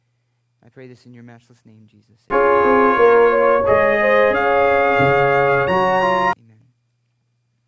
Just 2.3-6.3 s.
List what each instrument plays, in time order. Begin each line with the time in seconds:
2.30 tuba C#4, trombone F4, horn G#4, trumpet C#5
2.63 tuba C4
2.96 tuba A#3, horn A#4
3.30 horn C#5
3.66 tuba G#3, trombone G#4, trumpet D#5
4.01 horn C5
4.29 tuba C#4, horn C#5, trumpet F5
4.99 tuba C#3
5.67 tuba F#3, trombone F#4, trumpet A#5
6.01 trombone F4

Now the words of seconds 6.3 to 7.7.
Amen.